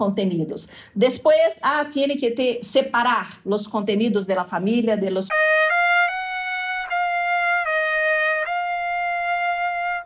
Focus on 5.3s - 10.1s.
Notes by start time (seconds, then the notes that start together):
5.30 D#5
5.69 F5
6.08 F#5
6.89 F5
7.65 D#5
8.45 F5